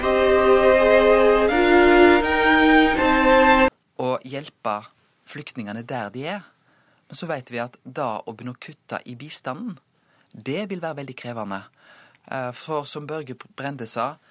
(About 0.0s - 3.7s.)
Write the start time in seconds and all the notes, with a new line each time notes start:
0.00 C4 G4 C5 D#5
0.77 G#4
1.48 D4 F4 A#4 F5
2.21 D#4 G5
2.96 C4 C5 A5